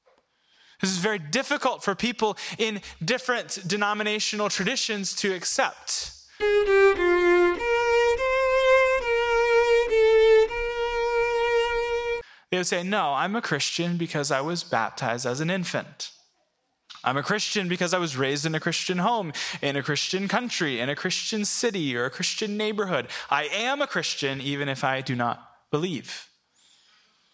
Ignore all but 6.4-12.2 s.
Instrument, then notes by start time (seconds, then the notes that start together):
violin
6.40 G#4
6.66 G4
6.97 F4
7.58 A#4
8.17 C5
9.01 A#4
9.89 A4
10.48 A#4